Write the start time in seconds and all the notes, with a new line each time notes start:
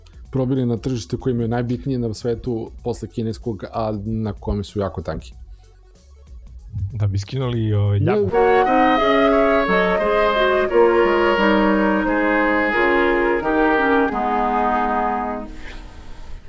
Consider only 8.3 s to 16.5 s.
8.30 A#3 F#4 C#5 F#5
8.65 C4 D#4 D#5
8.96 C#4 G#4 E5
9.31 C#5
9.65 F#3 A4 D#5
9.98 G#3 G#4 C5
10.35 F#4
10.69 A#3 F4 A#4 C#5
11.04 G#3
11.36 G3 D#4
12.04 G#3 G#4 C5
12.71 C#3 F4 A#4
13.40 D#3 D#4 G4
13.76 C#4
14.05 G#3 B3 G#4
14.12 D#4